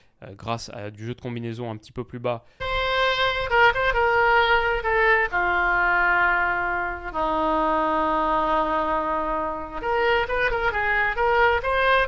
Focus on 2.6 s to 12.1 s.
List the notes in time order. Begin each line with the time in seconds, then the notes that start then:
2.60 C5
3.50 A#4
3.74 C5
3.93 A#4
4.83 A4
5.31 F4
7.12 D#4
9.81 A#4
10.28 B4
10.50 A#4
10.72 G#4
11.15 A#4
11.62 C5